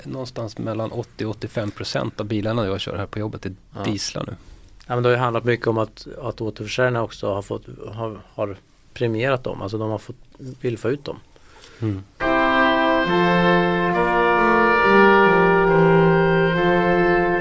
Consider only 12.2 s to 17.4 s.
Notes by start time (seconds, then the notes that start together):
12.20 C4 E4 G4 C5
13.05 F3 F4 A4
13.93 A#3 A#4 D5
14.36 A3
14.81 G3 G4
15.25 F3
15.68 E3 C5
16.54 F3 F4 A4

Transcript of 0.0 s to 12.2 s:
någonstans mellan 80-85 procent av bilarna jag kör här på jobbet är Ja. dieslar nu. Ja, men det har ju handlat mycket om att, att återförsäljarna också har, fått, har, har premierat dem. Alltså de har fått, vill få ut dem. Mm.